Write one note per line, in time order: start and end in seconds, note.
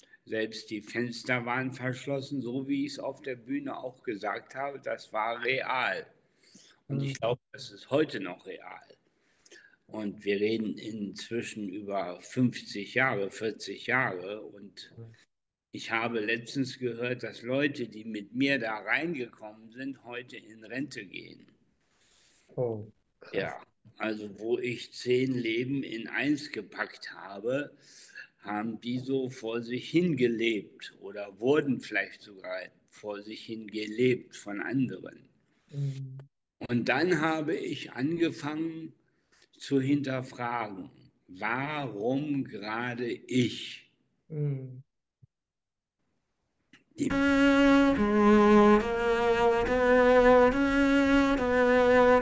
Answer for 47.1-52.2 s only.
47.10 47.94 C#4
47.96 48.80 G#3
48.80 49.66 A#3
49.67 50.52 B3
50.52 51.37 C#4
51.37 52.22 B3